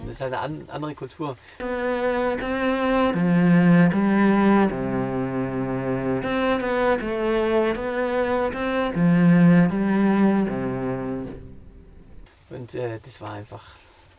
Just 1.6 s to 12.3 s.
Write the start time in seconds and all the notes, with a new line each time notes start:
1.60 B3
2.41 C4
3.13 F3
3.92 G3
4.70 C3
6.22 C4
6.60 B3
7.01 A3
7.75 B3
8.53 C4
8.95 F3
9.69 G3
10.48 C3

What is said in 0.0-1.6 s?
Das ist halt eine an, andere Kultur.